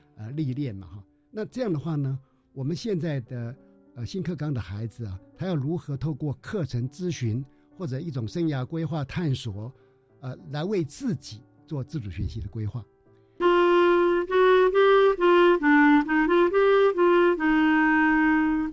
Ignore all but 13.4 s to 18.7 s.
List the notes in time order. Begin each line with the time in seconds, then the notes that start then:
13.40 F4
14.27 F#4
14.71 G4
15.17 F4
15.59 D4
16.05 D#4
16.27 F4
16.50 G4
16.94 F4
17.36 D#4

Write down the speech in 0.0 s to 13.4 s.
呃历练嘛哈。那这样的话呢，我们现在的呃，新课纲的孩子啊，他要如何透过课程咨询或者一种生涯规划探索，呃，来为自己做自主学习的规划？